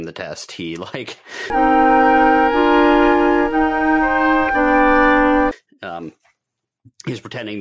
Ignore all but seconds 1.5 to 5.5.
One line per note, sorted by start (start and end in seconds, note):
1.50 2.52 C4
1.50 2.51 D#4
1.50 4.00 A#4
1.50 2.48 G5
2.48 3.50 D4
2.48 3.48 F4
2.48 3.48 G#5
3.48 4.48 D#4
3.48 4.50 D#4
3.48 5.51 G5
4.01 4.51 C5
4.53 5.51 B3
4.53 5.51 D4
4.53 5.51 D5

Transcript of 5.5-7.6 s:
um, he was pretending